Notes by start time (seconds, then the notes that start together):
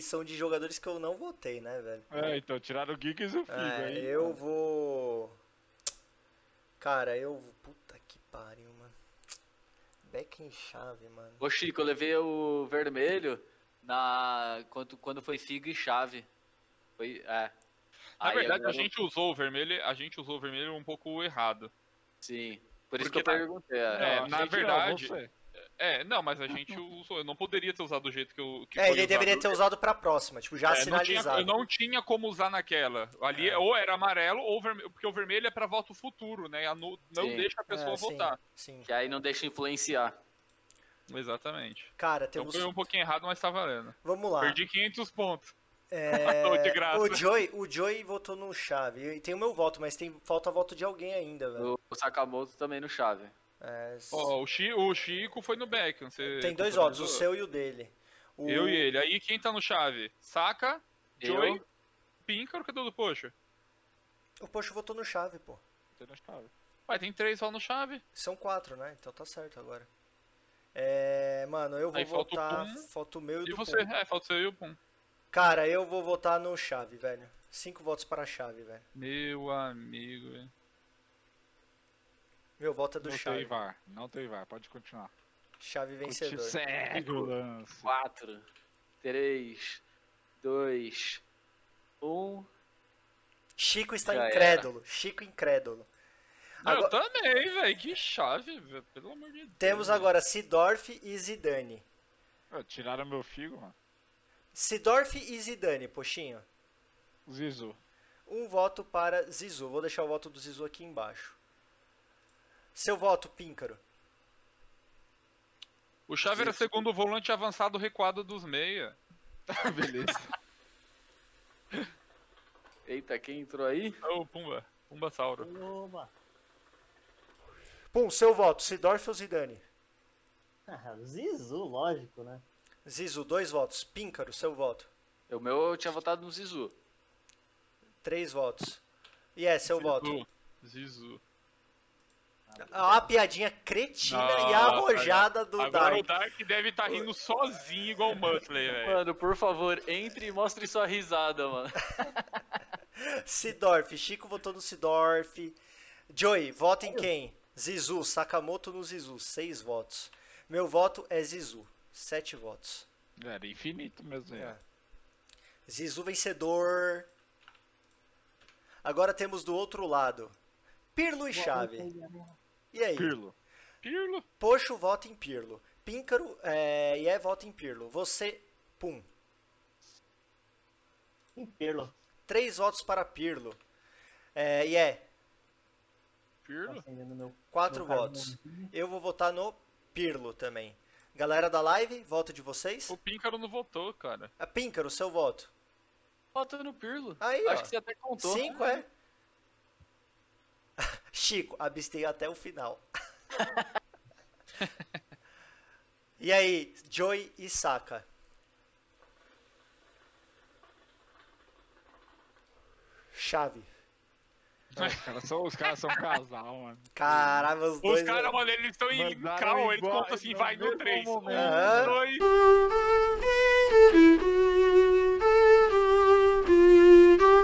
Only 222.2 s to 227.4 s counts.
222.20 G4
222.70 A4
223.22 B4
223.70 A4
223.92 E4
224.20 F#4
225.20 A4
225.70 G4
226.47 F4
227.19 G4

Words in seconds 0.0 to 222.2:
são de jogadores que eu não votei, né, velho? É, então tiraram o Giggs e o Figo É, aí. eu vou. Cara, eu. Puta que pariu, Beck em chave, mano. Ô Chico, eu levei o vermelho na quando, quando foi figo e chave. Foi, é. Na Aí verdade, a gente usou o vermelho, a gente usou o vermelho um pouco errado. Sim. Por isso Porque que eu tá- perguntei. É, É. Não, na não, verdade- você. É, não, mas a gente usou. Eu não poderia ter usado do jeito que eu. Que É, ele deveria usado. ter usado pra próxima, tipo, já É, não tinha, sinalizado. eu não tinha como usar naquela. Ali É. ou era amarelo ou vermelho. Porque o vermelho é pra voto futuro, né? Não Sim. deixa a pessoa É, sim, votar. Sim. Que aí não deixa influenciar. Exatamente. Cara, Então temos. foi um pouquinho errado, mas tá valendo. Vamos lá. Perdi 500 pontos. É, Tô de graça. O Joey, o Joey votou no chave. E tem o meu voto, mas tem falta voto de alguém ainda, velho. O Sakamoto também no chave. É, Ó, o, Chi- o Chico foi no Beckham. Você tem dois votos, o seu e o dele. O- Eu e ele. Aí quem tá no chave? Saca, Eu? Joey, Píncaro, cadê o do Poxa? O Poxa votou no chave, pô. Tem na chave. Vai, tem três só no chave. São quatro, né? Então tá certo agora. É, mano, eu vou Aí falta o votar. Pum. Falta o meu e, E do você? Pum. É, falta o seu e o Pum. Cara, eu vou votar no chave, velho. Cinco votos para a chave, velho. Meu amigo, velho. Meu voto é do não chave. tem VAR, não tem VAR, pode continuar. Chave vencedor. Segue o lance. 4, 3, 2, 1. Chico está Já incrédulo. Chico incrédulo. Não, Agora- Eu também, velho. Que chave, velho. Pelo amor de Deus. Temos agora Sidorf e Zidane. Tiraram meu Figo, mano. Sidorf e Zidane, poxinho. Zizu. Um voto para Zizu. Vou deixar o voto do Zizu aqui embaixo. Seu voto, Píncaro. O chave era segundo volante avançado recuado dos meia. Beleza. Eita, quem entrou aí? Ô, Pumba. Pumba Sauro. Oba! Pum, seu voto, Sidorf ou Zidane? Ah, Zizu, lógico, né? Zizu, dois votos. Píncaro, seu voto. O meu eu tinha votado no Zizu. Três votos. E é, seu voto. Zizu. A, piadinha cretina e Nossa, arrojada do Agora o Dark. Dark deve estar rindo sozinho igual o Muttley, velho. Mano, por favor, entre e mostre sua risada, mano. Sidorf. Chico votou no Sidorf. Joey, vota em quem? Zizu. Sakamoto no Zizu. Seis votos. Meu voto é Zizu. Sete votos. Era infinito mesmo. É. É. Zizu vencedor. Agora temos do outro lado. Pirlo e Chave. E aí? Pirlo. Pirlo. Poxo vota em Pirlo. Píncaro é, e é vota em Pirlo. Você, pum. Em Pirlo. Três votos para Pirlo. É, e é Pirlo. Meu. quatro meu votos. Eu vou votar no Pirlo também. Galera da live, voto de vocês. O Píncaro não votou, cara. A Píncaro, seu voto. Bota no Pirlo. Aí, Acho ó. que você até contou. Cinco, é? Chico, abstei até o final. e aí, Joey e Saka? Chave. Os caras são, os caras são um casal, mano. Caramba, os dois. Os caras, mano, eles estão em calma, eles contam assim, vai no mesmo 3. Um, momento. Aham, dois,